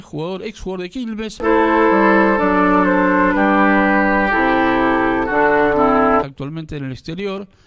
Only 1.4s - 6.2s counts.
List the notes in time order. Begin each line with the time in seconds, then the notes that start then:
1.40 A3 E4 A4 C5
1.90 G3
2.36 F#3 D4 D5
2.85 C5
3.31 G3 G4 B4
4.30 C3 E4 A4
5.25 D3 D4 F#4
5.74 C4 E4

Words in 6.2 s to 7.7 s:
actualmente en el exterior,